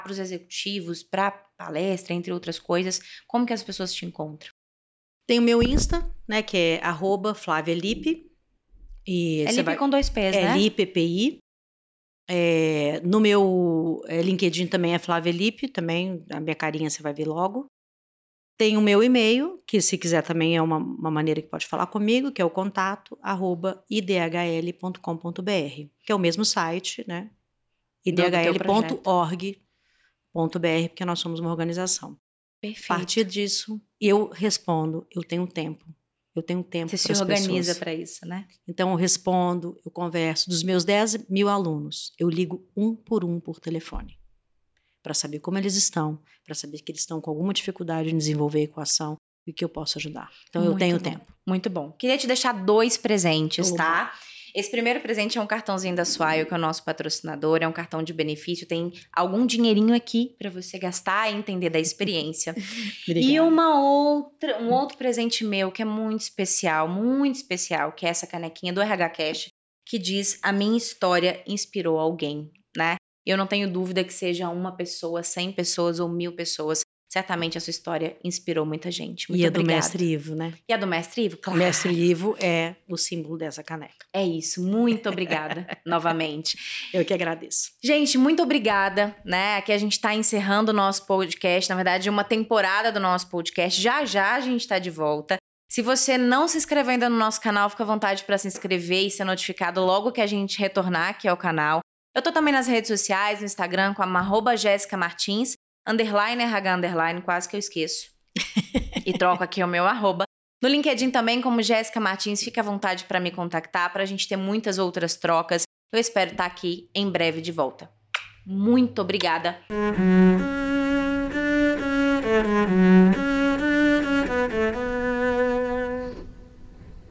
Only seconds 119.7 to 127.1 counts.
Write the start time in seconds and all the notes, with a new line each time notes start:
119.70 G#3
119.96 F#3
120.38 C#4
121.31 D4
121.79 C#4
122.23 A3
122.44 G#3
122.67 F#3
123.15 C#4
123.59 D4
124.03 C#4
124.27 B3
124.51 A3
124.73 B3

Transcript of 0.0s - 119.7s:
para os executivos, para palestra, entre outras coisas. Como que as pessoas te encontram? Tem o meu Insta, né, que é arroba Flávia Lipe. E É Lipe vai- com dois P's, É né? LipePI. É, no meu é, LinkedIn também é Flávia Lipe, também a minha carinha você vai ver logo. Tem o meu e-mail, que se quiser também é uma, uma maneira que pode falar comigo, que é o contato arroba idhl.com.br, que é o mesmo site, né? Idhl.org.br, porque nós somos uma organização. A Perfeito. partir disso, eu respondo, eu tenho tempo. Eu tenho tempo Você se organiza para isso, né? Então, eu respondo, eu converso. Dos meus 10 mil alunos, eu ligo um por um por telefone. Para saber como eles estão, para saber que eles estão com alguma dificuldade em desenvolver a equação e que eu posso ajudar. Então, eu Muito tenho bom. tempo. Muito bom. Queria te deixar dois presentes, Oba. tá? Esse primeiro presente é um cartãozinho da Swile, que é o nosso patrocinador, é um cartão de benefício, tem algum dinheirinho aqui para você gastar e entender da experiência. E uma outra, um outro presente meu que é muito especial, muito especial, que é essa canequinha do RH Cash, que diz: A minha história inspirou alguém, né? Eu não tenho dúvida que seja uma pessoa, cem pessoas ou mil pessoas. Certamente a sua história inspirou muita gente. Muito e a do obrigada. Mestre Ivo, né? E a do Mestre Ivo? Claro. Mestre Ivo é o símbolo dessa caneca. É isso. Muito obrigada novamente. Eu que agradeço. Gente, muito obrigada, né? Aqui a gente está encerrando o nosso podcast, na verdade, uma temporada do nosso podcast. Já já a gente está de volta. Se você não se inscreveu ainda no nosso canal, fica à vontade para se inscrever e ser notificado logo que a gente retornar aqui ao canal. Eu tô também nas redes sociais, no Instagram, com a Jéssica Martins, underline RH underline, quase que eu esqueço. e troco aqui o meu arroba. No LinkedIn também, como Jéssica Martins, fica à vontade para me contactar, para a gente ter muitas outras trocas. Eu espero estar aqui em breve de volta. Muito obrigada.